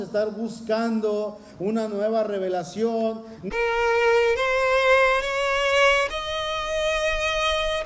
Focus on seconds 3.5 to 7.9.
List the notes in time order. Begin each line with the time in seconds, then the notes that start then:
3.51 A#4
4.35 C5
5.21 C#5
6.10 D#5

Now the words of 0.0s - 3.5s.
estar buscando una nueva revelación.